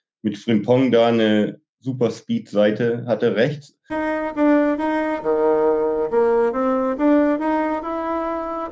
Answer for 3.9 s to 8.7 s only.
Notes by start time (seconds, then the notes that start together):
3.90 D#4
4.35 D4
4.78 D#4
5.22 D#3
6.10 A#3
6.52 C4
6.97 D4
7.39 D#4
7.82 E4